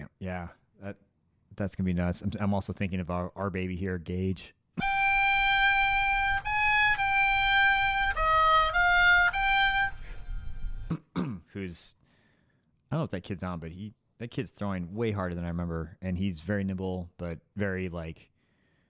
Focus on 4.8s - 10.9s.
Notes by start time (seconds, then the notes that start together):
4.80 G5
6.44 G#5
6.98 G5
8.15 D#5
8.72 F5
9.32 G5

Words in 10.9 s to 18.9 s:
who's I don't know if that kid's on, but he that kid's throwing way harder than I remember, and he's very nimble, but very like